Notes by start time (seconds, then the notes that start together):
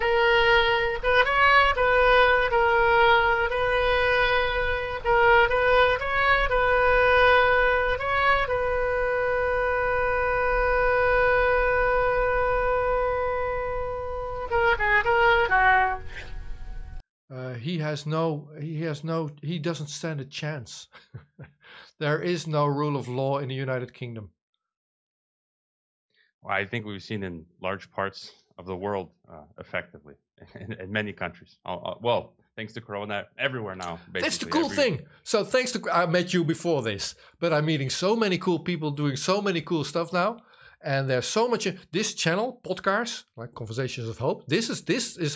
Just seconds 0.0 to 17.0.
0.00 A#4
1.02 B4
1.25 C#5
1.76 B4
2.51 A#4
3.50 B4
5.04 A#4
5.49 B4
5.99 C#5
6.49 B4
7.98 C#5
8.47 B4
14.50 A#4
14.79 G#4
15.04 A#4
15.49 F#4